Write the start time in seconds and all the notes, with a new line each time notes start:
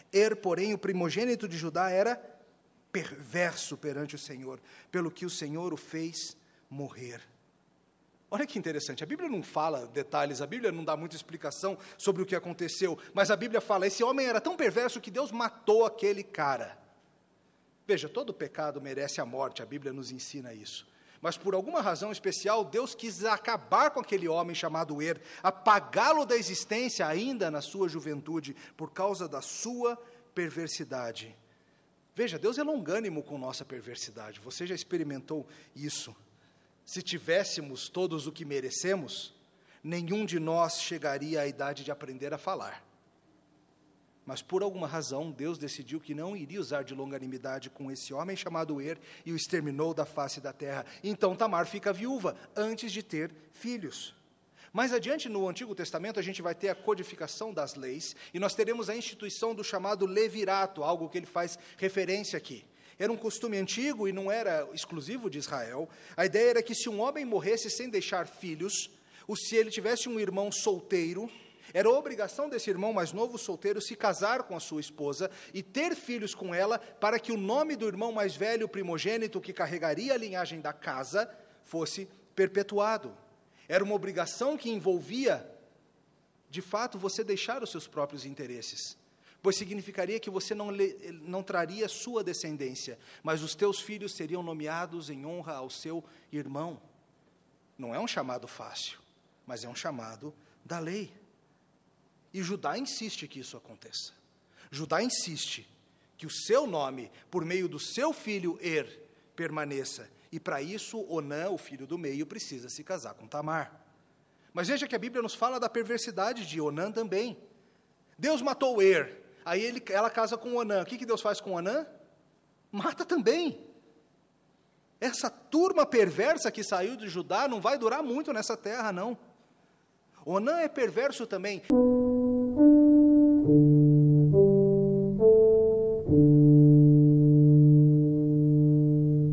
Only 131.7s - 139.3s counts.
131.70 B3
132.56 D4
133.45 D3
134.32 G3
135.18 A3
136.08 D3